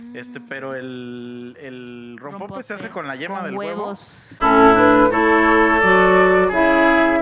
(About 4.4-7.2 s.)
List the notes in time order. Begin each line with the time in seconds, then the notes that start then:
4.40 A2 C#4 E4 A4
4.74 D4 B4
5.10 A3 E4 A4 C#5
5.80 F#3 F#4 D5
6.48 C#3 E4 G#4 E5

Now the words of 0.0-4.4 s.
Este, pero el, el rompope, Rompope. se hace con la yema Con del huevo. huevos.